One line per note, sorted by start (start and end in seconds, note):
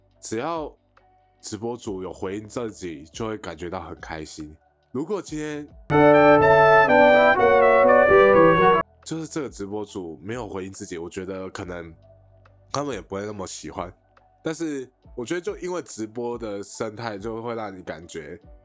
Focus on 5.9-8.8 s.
5.90 6.39 D4
5.90 6.88 A4
5.90 6.40 D5
5.90 6.13 F#5
6.13 6.38 G5
6.39 6.87 C#4
6.39 6.87 E5
6.39 6.88 A5
6.87 7.36 B3
6.87 7.12 D4
6.87 7.36 D5
6.87 7.37 G5
7.13 7.35 E4
7.35 7.82 A#3
7.35 8.08 F#4
7.35 8.09 C#5
7.35 7.61 F#5
7.61 7.86 E5
7.82 8.06 B3
7.82 8.34 D5
8.08 8.33 G3
8.08 8.57 G4
8.08 8.56 B4
8.34 8.56 E3
8.34 8.81 C#5
8.56 8.80 F#3
8.56 8.73 F#4
8.56 8.80 A#4
8.73 8.81 E4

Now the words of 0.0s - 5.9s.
只要直播主有回应自己，就会感觉到很开心。如果今天。